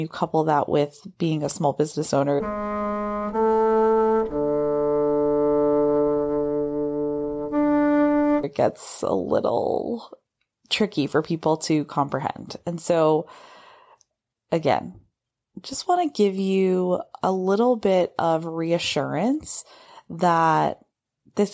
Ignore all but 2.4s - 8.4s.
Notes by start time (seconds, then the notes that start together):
2.40 G#3
3.31 A3
4.29 D3
7.50 D4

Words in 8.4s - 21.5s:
it gets a little tricky for people to comprehend. And so again, just want to give you a little bit of reassurance that this